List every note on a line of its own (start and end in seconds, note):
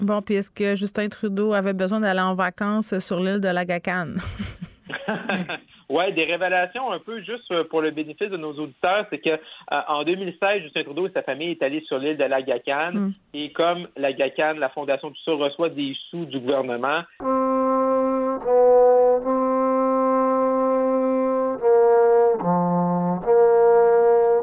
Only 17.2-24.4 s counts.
17.20 18.40 C4
18.43 19.21 B3
19.21 21.59 C4
21.59 22.39 A#3
22.41 23.21 F3
23.24 24.43 A#3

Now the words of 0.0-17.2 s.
Bon, puis est-ce que Justin Trudeau avait besoin d'aller en vacances sur l'île de Lagacan? Ouais, des révélations un peu juste euh, pour le bénéfice de nos auditeurs, c'est que euh, en 2016, Justin Trudeau et sa famille est allé sur l'île de Lagacan Mm. et comme Lagacan, la fondation tout ça reçoit des sous du gouvernement,